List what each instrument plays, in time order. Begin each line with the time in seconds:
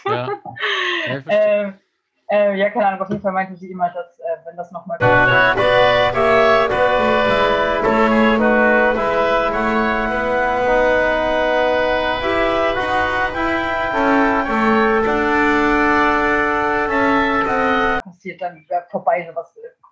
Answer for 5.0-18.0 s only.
5.00 double bass B2, trombone D4, oboe F#4, clarinet B4
5.26 trombone E4, clarinet C#5
5.55 double bass B3, trombone F#4, oboe B4, clarinet D5
6.13 double bass A#3, trombone G4, oboe C#5, clarinet E5
6.68 double bass B3, trombone F#4, oboe B4, clarinet D5
6.98 double bass A3
7.27 double bass G#3, trombone E4
7.83 double bass A3, oboe A4, clarinet C#5
8.10 oboe G#4
8.38 trombone D#4, oboe F#4, clarinet B4
8.94 double bass G#3, trombone E4, oboe B4, clarinet E5
9.51 double bass A3, oboe C#5, clarinet F#5
10.09 double bass B3, oboe B4
10.66 trombone D#4
12.20 double bass E4, trombone G4, clarinet E5
12.74 double bass D#4, trombone F#4, clarinet F#5
13.32 double bass E4, trombone E4, clarinet G5
13.92 double bass C#4, oboe A4
14.44 double bass A3, trombone A4, oboe C#5
15.05 double bass D4, oboe D5, clarinet F#5
16.87 double bass C#4, oboe E5, clarinet A5
17.44 double bass C4, oboe D#5, clarinet F#5